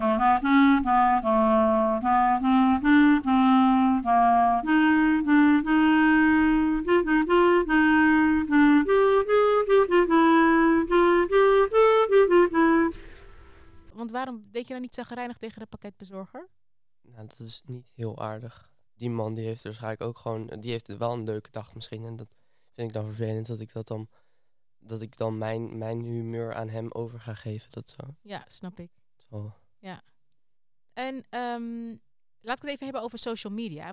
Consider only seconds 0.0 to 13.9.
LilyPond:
\new Staff \with { instrumentName = "clarinet" } { \time 4/4 \tempo 4 = 149 a8 b8 cis'4 b4 a4~ | a4 b4 c'4 d'4 | c'2 ais4. dis'8~ | dis'4 d'4 dis'2~ |
dis'4 f'8 dis'8 f'4 dis'4~ | dis'4 d'4 g'4 gis'4 | g'8 f'8 e'2 f'4 | g'4 a'4 g'8 f'8 e'4 | }